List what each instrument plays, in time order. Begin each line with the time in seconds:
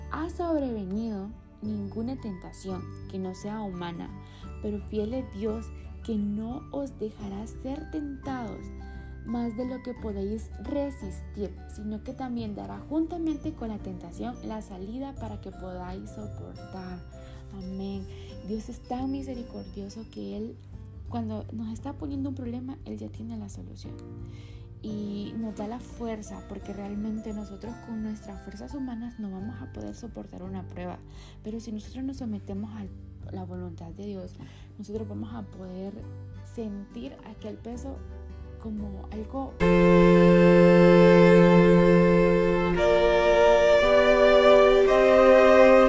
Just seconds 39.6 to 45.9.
39.60 cello F3, viola F4, violin A4 C5
42.74 cello A#3, violin A#4 D5
43.78 cello B3, viola G4, violin D5
44.86 cello C4, violin C5 D#5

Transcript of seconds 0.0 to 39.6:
ha sobrevenido ninguna tentación que no sea humana, pero fiel es Dios que no os dejará ser tentados más de lo que podéis resistir, sino que también dará juntamente con la tentación la salida para que podáis soportar. Amén. Dios es tan misericordioso que Él, cuando nos está poniendo un problema, Él ya tiene la solución. Y nos da la fuerza, porque realmente nosotros con nuestras fuerzas humanas no vamos a poder soportar una prueba, pero si nosotros nos sometemos a la voluntad de Dios, nosotros vamos a poder sentir aquel peso como algo